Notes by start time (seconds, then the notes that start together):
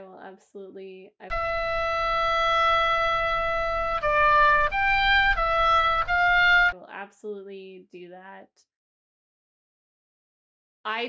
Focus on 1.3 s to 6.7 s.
1.30 E5
4.01 D5
4.71 G5
5.36 E5
6.07 F5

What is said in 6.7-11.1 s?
will absolutely do that. I